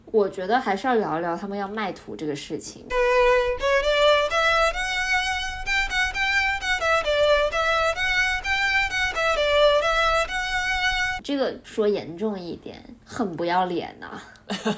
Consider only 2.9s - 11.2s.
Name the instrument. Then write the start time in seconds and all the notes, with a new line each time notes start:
violin
2.90 B4
3.59 C#5
3.83 D5
4.30 E5
4.73 F#5
5.65 G5
5.90 F#5
6.14 G5
6.60 F#5
6.80 E5
7.04 D5
7.52 E5
7.95 F#5
8.43 G5
8.90 F#5
9.15 E5
9.36 D5
9.81 E5
10.27 F#5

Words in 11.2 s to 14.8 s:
这个说严重一点，很不要脸呐、